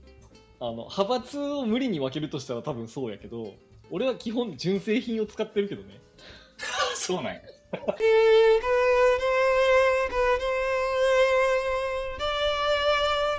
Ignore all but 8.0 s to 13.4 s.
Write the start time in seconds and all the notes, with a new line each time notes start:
8.00 A4
8.62 B4
9.19 C5
10.11 B4
10.39 C5
12.18 D5